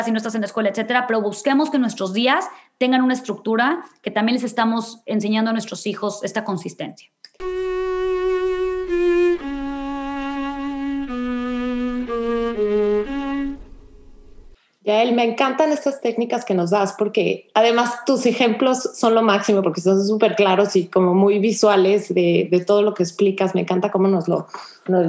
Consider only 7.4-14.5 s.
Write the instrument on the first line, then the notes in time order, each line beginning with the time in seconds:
viola
7.40 F#4
8.88 F4
9.41 C#4
11.08 B3
12.07 A#3
12.54 G#3
13.06 C#4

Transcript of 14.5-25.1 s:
Yael, me encantan estas técnicas que nos das porque además tus ejemplos son lo máximo porque son súper claros y como muy visuales de, de, todo lo que explicas. Me encanta cómo nos lo, nos